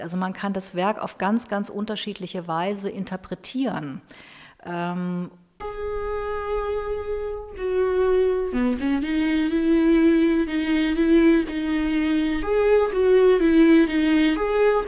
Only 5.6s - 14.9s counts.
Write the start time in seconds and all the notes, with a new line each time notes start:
5.60 G#4
7.57 F#4
8.52 B3
8.80 C#4
9.02 D#4
9.50 E4
10.47 D#4
10.96 E4
11.48 D#4
12.42 G#4
12.92 F#4
13.39 E4
13.87 D#4
14.36 G#4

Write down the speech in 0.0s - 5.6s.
Also man kann das Werk auf ganz, ganz unterschiedliche Weise interpretieren. Ähm,